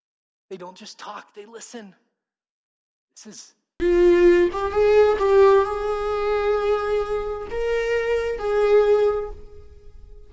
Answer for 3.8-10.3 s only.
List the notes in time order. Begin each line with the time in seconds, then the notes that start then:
3.80 F4
4.52 G4
4.71 G#4
5.18 G4
5.64 G#4
7.50 A#4
8.38 G#4